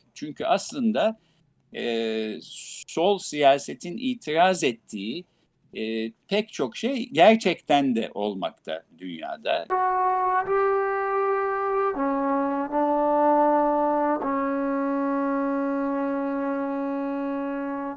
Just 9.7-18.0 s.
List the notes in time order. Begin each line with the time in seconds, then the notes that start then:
9.70 F#4
10.45 G4
11.95 C#4
12.70 D4
14.22 C#4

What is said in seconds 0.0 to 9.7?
Çünkü aslında e, sol siyasetin itiraz ettiği e, pek çok şey gerçekten de olmakta dünyada.